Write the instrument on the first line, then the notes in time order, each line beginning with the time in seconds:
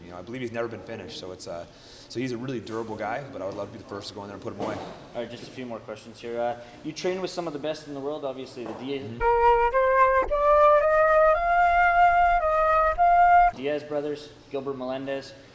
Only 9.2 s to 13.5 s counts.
flute
9.20 A#4
9.72 C5
10.30 D5
10.80 D#5
11.34 F5
12.40 D#5
12.97 F5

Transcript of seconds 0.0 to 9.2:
You know, I believe he's never been finished, so it's uh, so he's a really durable guy. But I would love to be the first to go in there and put him away. All right, just a few more questions here. Uh, you train with some of the best in the world, obviously, the Diaz, Mm-hmm.